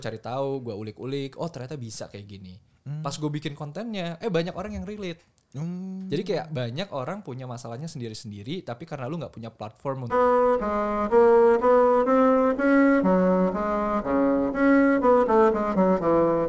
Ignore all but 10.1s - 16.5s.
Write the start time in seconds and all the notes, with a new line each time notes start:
10.10 B3
10.60 G#3
11.10 A#3
11.60 B3
12.05 C4
12.57 C#4
13.02 F#3
13.53 G#3
14.03 C#3
14.52 C#4
15.00 B3
15.27 A3
15.53 G#3
15.75 F#3
15.99 E3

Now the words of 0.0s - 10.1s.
cari tahu gue ulik-ulik oh ternyata bisa kayak gini Hmm. pas gue bikin kontennya eh banyak orang yang relate Hmm. jadi kayak banyak orang punya masalahnya sendiri-sendiri tapi karena lu nggak punya platform